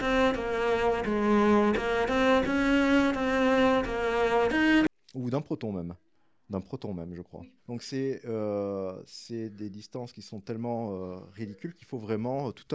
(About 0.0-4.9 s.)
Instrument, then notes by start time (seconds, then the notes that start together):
cello
0.00 C4
0.34 A#3
1.04 G#3
1.76 A#3
2.08 C4
2.45 C#4
3.14 C4
3.85 A#3
4.50 D#4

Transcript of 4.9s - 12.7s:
ou d'un proton même d'un proton même, je crois. Donc c'est euh, des distances qui sont tellement euh, ridicules qu'il faut vraiment euh, tout